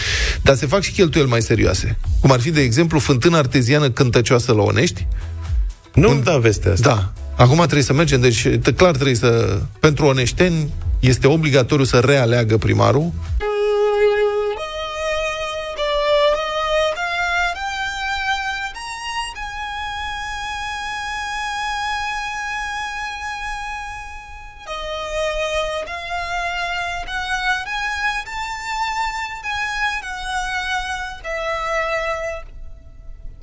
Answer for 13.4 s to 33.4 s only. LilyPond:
\new Staff \with { instrumentName = "violin" } { \time 4/4 \tempo 4 = 101 gis'2 dis''2 | d''4 dis''4 f''4 g''4~ | g''4 ais''4 gis''2~ | gis''1~ |
gis''2. dis''4~ | dis''4 f''2 fis''4 | gis''4 a''2 gis''4 | fis''2 e''2 | }